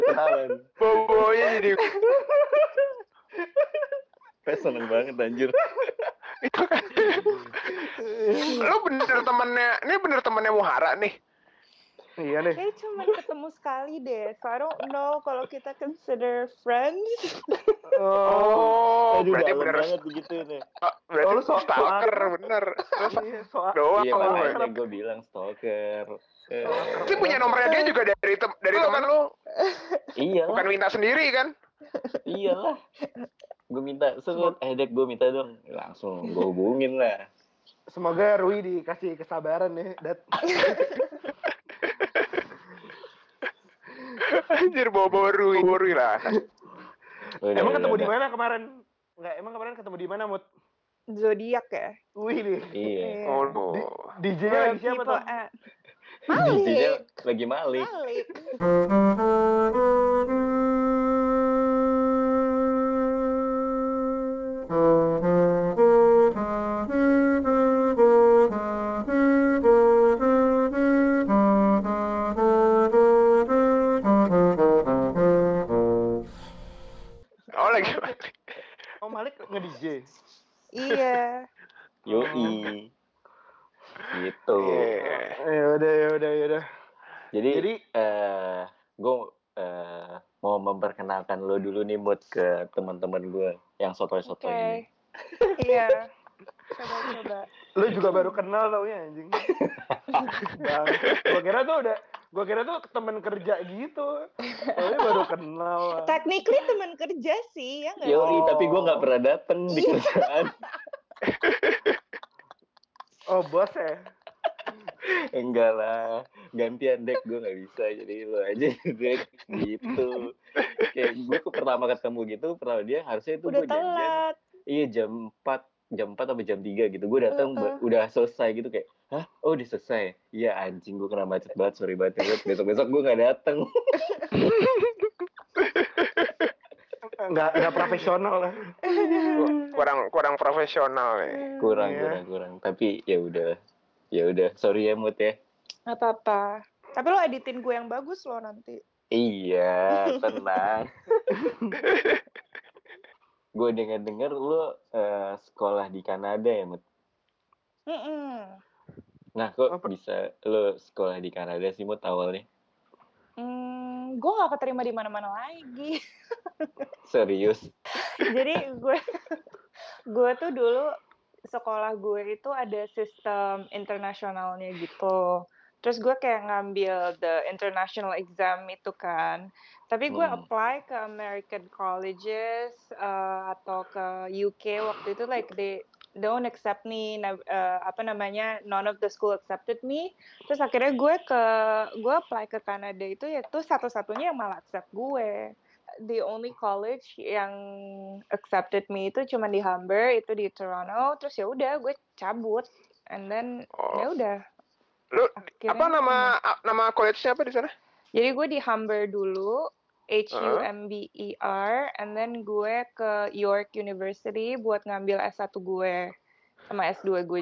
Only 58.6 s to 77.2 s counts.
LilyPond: \new Staff \with { instrumentName = "bassoon" } { \time 4/4 \tempo 4 = 109 f8 g8 a4 b4 c'4~ | c'1~ | c'2. e4 | f4 ais4 gis4 cis'4 |
c'4 ais4 gis4 cis'4 | ais4 c'4 cis'4 g4 | gis4 a4 ais4 c'4 | g8 f8 dis8 c8 f4 ais,4 | }